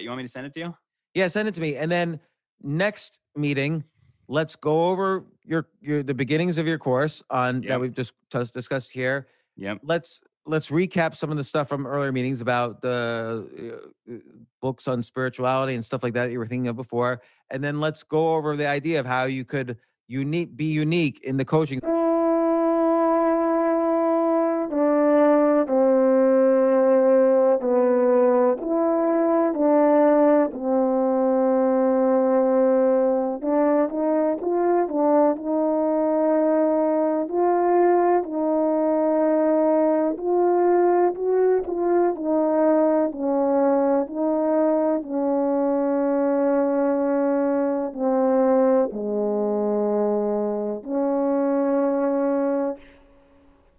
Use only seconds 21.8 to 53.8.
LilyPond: \new Staff \with { instrumentName = "horn" } { \time 4/4 \tempo 4 = 62 e'2. d'4 | c'2 b4 e'4 | d'4 c'2. | d'8 dis'8 f'8 d'8 dis'2 |
f'4 dis'2 f'4 | fis'8 f'8 dis'4 cis'4 dis'4 | cis'2. c'4 | gis2 cis'2 | }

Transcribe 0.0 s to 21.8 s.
You want me to send it to you? Yeah, send it to me. And then next meeting, let's go over your your the beginnings of your course on that we've just discussed here. Yep. Let's let's recap some of the stuff from earlier meetings about the uh, books on spirituality and stuff like that, that you were thinking of before, and then let's go over the idea of how you could unique be unique in the coaching